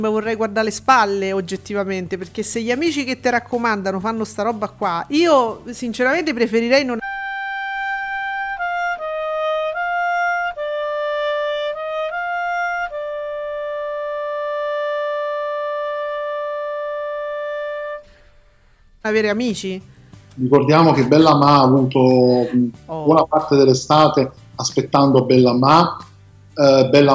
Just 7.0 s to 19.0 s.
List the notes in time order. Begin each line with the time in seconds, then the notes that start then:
7.00 G5
8.58 F5
8.98 D#5
9.73 F5
10.56 D5
11.74 D#5
12.10 F5
12.90 D5